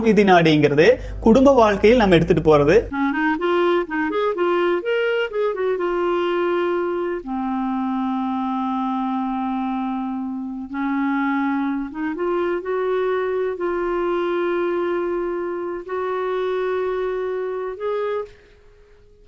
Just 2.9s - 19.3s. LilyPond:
\new Staff \with { instrumentName = "clarinet" } { \time 4/4 \tempo 4 = 125 cis'8 dis'8 f'4 dis'8 gis'8 f'4 | ais'4 gis'8 fis'8 f'2~ | f'4 c'2.~ | c'1~ |
c'16 cis'2~ cis'8 dis'8 f'8.~ | f'16 fis'2 f'4.~ f'16~ | f'2. fis'4~ | fis'2. gis'4 | }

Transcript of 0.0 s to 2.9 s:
விதிநாடிங்கிறது குடும்ப வாழ்க்கையில் நம்ம எடுத்துட்டு போறது